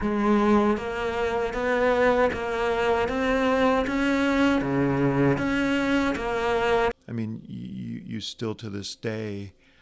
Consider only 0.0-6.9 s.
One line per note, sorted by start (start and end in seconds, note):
0.00 0.77 G#3
0.77 1.53 A#3
1.53 2.30 B3
2.33 3.08 A#3
3.08 3.85 C4
3.86 4.61 C#4
4.61 5.37 C#3
5.37 6.14 C#4
6.15 6.92 A#3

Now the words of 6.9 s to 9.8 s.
I mean, you, you still to this day